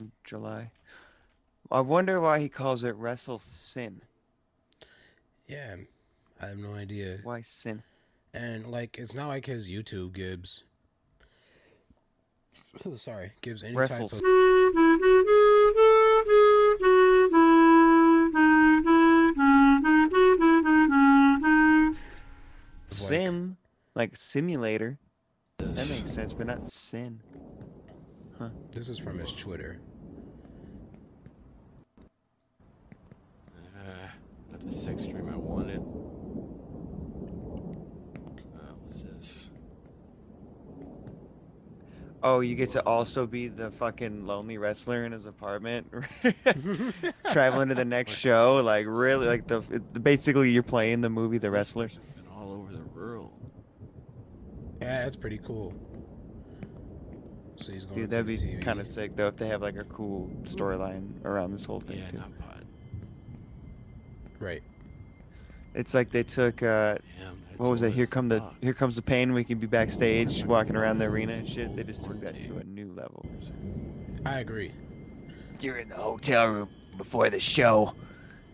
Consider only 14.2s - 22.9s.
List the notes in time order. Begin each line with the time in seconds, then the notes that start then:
14.20 F#4
14.72 E4
14.99 F#4
15.23 G#4
15.73 A4
16.25 G#4
16.79 F#4
17.29 E4
18.30 D#4
18.82 E4
19.34 C#4
19.81 D#4
20.10 F#4
20.37 E4
20.62 D#4
20.87 C#4
21.40 D#4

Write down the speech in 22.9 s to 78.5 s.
Sim, like simulator. That makes sense, but not sin. Huh. This is from his Twitter. Uh, not the sex dream I wanted. What's this? Oh, you get to also be the fucking lonely wrestler in his apartment, traveling to the next show. Like really, like the it- basically you're playing the movie The Wrestler. Been all over the world. Yeah, that's pretty cool. So he's going Dude, to that'd the be kind of sick though if they have like a cool storyline around this whole thing Yeah, too. not pod. Right. It's like they took uh, Damn, what was it's it? Here always come the fuck. here comes the pain. We can be backstage, walking around the arena and shit. They just took that to a new level. I agree. You're in the hotel room before the show